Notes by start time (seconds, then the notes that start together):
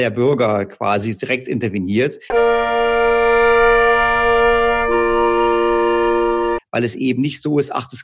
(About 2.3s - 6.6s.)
2.30 A#3 A#4 D5 F5
4.88 F4 A#5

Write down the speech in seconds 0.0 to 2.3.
der Bürger quasi direkt interveniert,